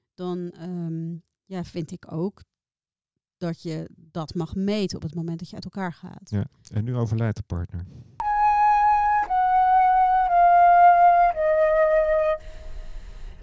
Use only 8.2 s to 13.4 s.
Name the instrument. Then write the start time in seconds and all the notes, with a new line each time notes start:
flute
8.20 G#5
9.27 F#5
10.28 F5
11.33 D#5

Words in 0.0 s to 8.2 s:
dan ehm, ja, vind ik ook dat je dat mag meten op het moment dat je uit elkaar gaat. Ja. En nu overlijdt de partner.